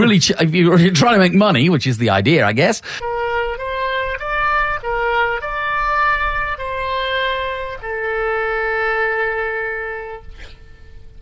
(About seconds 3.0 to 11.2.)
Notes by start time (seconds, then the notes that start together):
3.00 A#4
3.57 C5
4.19 D5
4.82 A#4
5.41 D5
6.57 C5
7.82 A4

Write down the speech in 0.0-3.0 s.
really, if you're trying to make money, which is the idea, I guess,